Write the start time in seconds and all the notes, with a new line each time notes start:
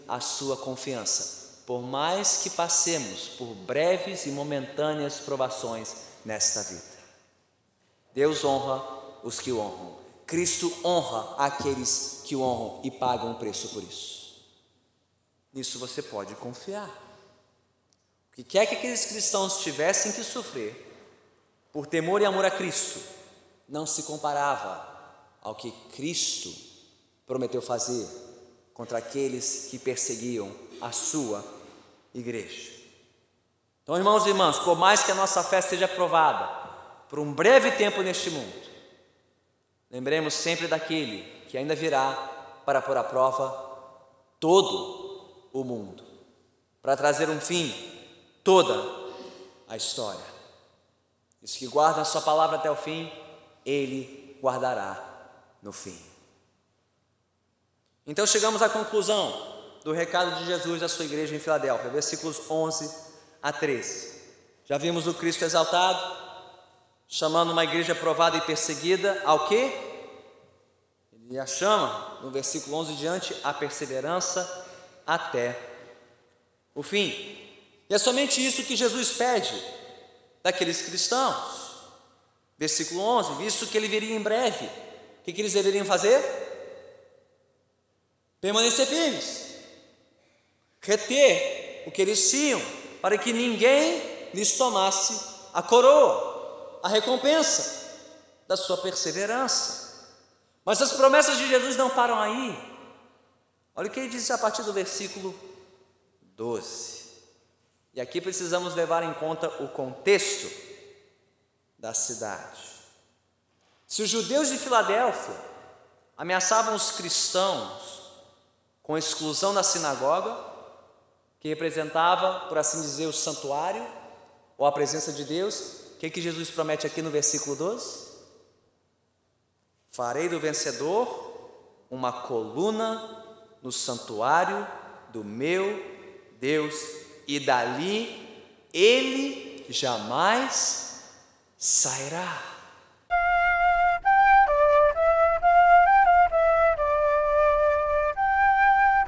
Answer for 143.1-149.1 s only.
143.10 F5
144.04 G5
144.47 D5
144.94 E5
145.41 F5
145.85 G5
146.05 F5
146.30 E5
146.76 D5
148.15 G5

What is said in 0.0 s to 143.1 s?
a sua confiança, por mais que passemos por breves e momentâneas provações nesta vida. Deus honra os que o honram. Cristo honra aqueles que o honram e pagam um preço por isso. Nisso você pode confiar. O que quer que aqueles cristãos tivessem que sofrer, por temor e amor a Cristo, não se comparava ao que Cristo prometeu fazer contra aqueles que perseguiam a sua igreja. Então, irmãos e irmãs, por mais que a nossa fé seja provada por um breve tempo neste mundo, Lembremos sempre daquele que ainda virá para pôr à prova todo o mundo, para trazer um fim toda a história. Os que guardam a sua palavra até o fim, ele guardará no fim. Então chegamos à conclusão do recado de Jesus à sua igreja em Filadélfia, versículos 11 a 13. Já vimos o Cristo exaltado, chamando uma igreja provada e perseguida ao que? Ele a chama, no versículo 11 diante, a perseverança até o fim. E é somente isso que Jesus pede daqueles cristãos. Versículo 11: visto que ele viria em breve, o que, que eles deveriam fazer? Permanecer firmes, reter o que eles tinham, para que ninguém lhes tomasse a coroa a recompensa da sua perseverança. Mas as promessas de Jesus não param aí. Olha o que ele diz a partir do versículo 12. E aqui precisamos levar em conta o contexto da cidade. Se os judeus de Filadélfia ameaçavam os cristãos com exclusão da sinagoga, que representava, por assim dizer, o santuário ou a presença de Deus, que, que Jesus promete aqui no versículo 12? Farei do vencedor uma coluna no santuário do meu Deus, e dali ele jamais sairá.